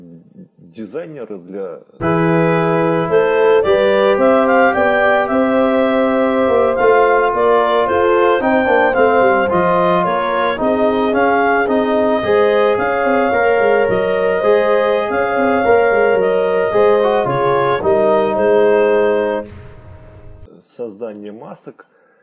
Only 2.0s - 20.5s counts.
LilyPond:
<<
  \new Staff \with { instrumentName = "clarinet" } { \time 4/4 \tempo 4 = 110 b'2 c''4 d''4 | e''8 f''8 g''4 e''2~ | e''8. f''4 d''4 c''4 g''16~ | g''8. f''4 dis''4 cis''4 dis''16~ |
dis''8. f''4 dis''2 f''16~ | f''4.~ f''16 dis''2~ dis''16 | f''2 dis''2 | cis''4 dis''4 c''2 | }
  \new Staff \with { instrumentName = "horn" } { \time 4/4 gis'2 a'4 b'4 | c''4 d''4 c''2~ | c''4.~ c''16 ais'4 a'4 c''16~ | c''2~ c''8. ais'4 gis'16~ |
gis'2~ gis'8. c''4 cis''16~ | cis''2~ cis''8. c''4~ c''16 | cis''2. c''4 | gis'4 ais'4 gis'2 | }
  \new Staff \with { instrumentName = "trombone" } { \time 4/4 e'2. g'4~ | g'1~ | g'8. f'2. dis'16~ | dis'16 d'8 c'4 f'2 dis'16~ |
dis'8. cis'4 dis'4 gis'4~ gis'16~ | gis'8. ais'2 gis'4~ gis'16~ | gis'4 ais'2 gis'8 fis'8 | f'4 dis'2. | }
  \new Staff \with { instrumentName = "tuba" } { \time 4/4 e2 a4 g4 | c'4 b4 c'2~ | c'16 ais8 a4 ais4 f'4 c'16~ | c'16 ais8 a8 g8 f4 ais4 c'16~ |
c'8. cis'4 c'4 gis4 cis'16~ | cis'16 c'8 ais8 gis8 fis4 gis4~ gis16 | cis'8 c'8 ais8 gis8 fis4 gis4 | cis4 g4 gis2 | }
>>